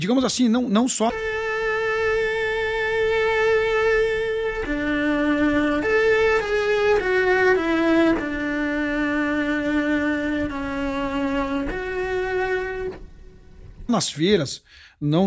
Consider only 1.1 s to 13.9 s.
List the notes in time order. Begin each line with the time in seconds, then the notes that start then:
1.10 A4
4.65 D4
5.82 A4
6.40 G#4
6.99 F#4
7.55 E4
8.19 D4
10.50 C#4
11.70 F#4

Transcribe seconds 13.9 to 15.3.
nas feiras, não